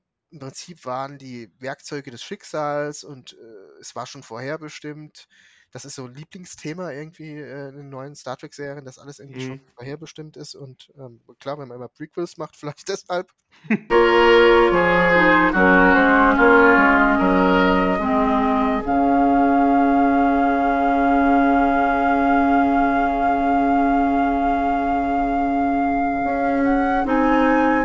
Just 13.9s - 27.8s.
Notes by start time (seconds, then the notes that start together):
13.90 A#3 F4 A#4 C#5
14.71 F3 G#4
15.11 D#4 C5
15.52 F#3 C#4 F#4 A#4
15.94 G#3 C5
16.36 A#3 F4 C#5
16.76 G#3
16.98 D#5
17.18 F#3 A#4
17.98 G#3 C4 G#4
18.84 C#3 C#4 F5
26.23 C#4
26.64 F#5
27.04 C4 D#4 G#5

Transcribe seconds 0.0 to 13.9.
im Prinzip waren die Werkzeuge des Schicksals und äh, es war schon vorherbestimmt das ist so ein Lieblingsthema irgendwie äh, in den neuen Star Trek-Serien, dass alles irgendwie mhm. schon vorherbestimmt ist. Und ähm, klar, wenn man immer Prequels macht, vielleicht deshalb.